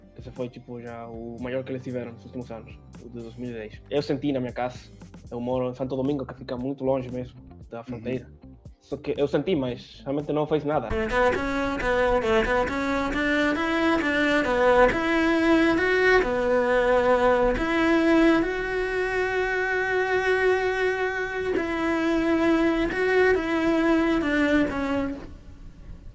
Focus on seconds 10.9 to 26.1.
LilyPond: \new Staff \with { instrumentName = "cello" } { \time 4/4 \tempo 4 = 135 a8 b8 cis'4 b4 a8 b8 | cis'4 d'4 e'4 d'4 | b4 e'2 fis'4 | b2. e'4~ |
e'4 fis'2.~ | fis'1 | e'2. fis'4 | e'2 d'4 cis'4 | }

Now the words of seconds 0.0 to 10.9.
Esse foi tipo já o maior que eles tiveram nos últimos anos, o de 2010. Eu senti na minha casa, eu moro em Santo Domingo, que fica muito longe mesmo da fronteira. Uhum. Só que eu senti, mas realmente não fez nada.